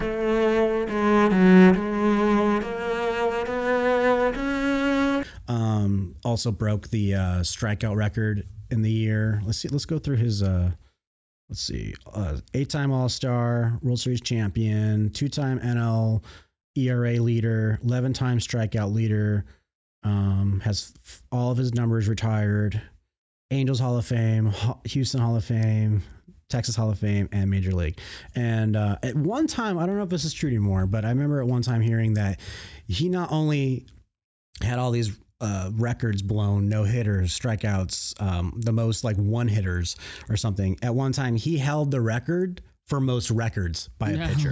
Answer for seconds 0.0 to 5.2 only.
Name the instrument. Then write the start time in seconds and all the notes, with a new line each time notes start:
cello
0.00 A3
0.89 G#3
1.30 F#3
1.74 G#3
2.61 A#3
3.46 B3
4.35 C#4